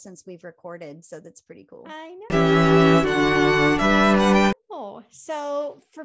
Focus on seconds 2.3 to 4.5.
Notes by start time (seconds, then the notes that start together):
2.30 E3 C#4 G4 E5
3.02 D3 D4 F#4 F#5
3.78 G3 B4 E5
4.19 F#5
4.34 G5